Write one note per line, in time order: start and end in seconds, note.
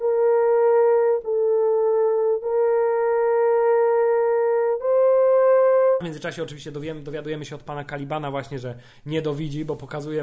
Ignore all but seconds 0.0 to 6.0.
0.00 1.20 A#4
1.24 2.42 A4
2.42 4.81 A#4
4.81 6.01 C5